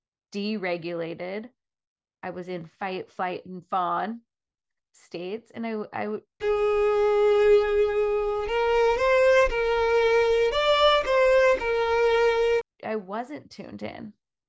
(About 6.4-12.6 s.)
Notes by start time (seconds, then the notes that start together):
6.41 G#4
8.47 A#4
8.97 C5
9.49 A#4
10.51 D5
11.05 C5
11.59 A#4